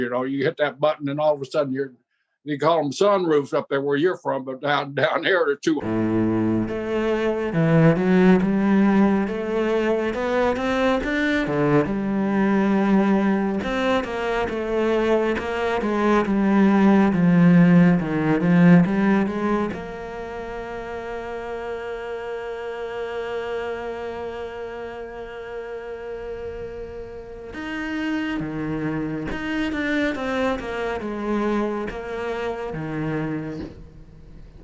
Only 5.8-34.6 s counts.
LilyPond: \new Staff \with { instrumentName = "cello" } { \time 4/4 \tempo 4 = 69 a,4 a4 e8 fis8 g4 | a4 b8 c'8 d'8 d8 g4~ | g4 c'8 ais8 a4 ais8 gis8 | g4 f4 dis8 f8 g8 gis8 |
ais1~ | ais1~ | ais4 dis'4 dis4 dis'8 d'8 | c'8 ais8 gis4 ais4 dis4 | }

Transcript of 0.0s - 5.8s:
You know, you hit that button, and all of a sudden you're you call them sunroofs up there where you're from, but down down here they're too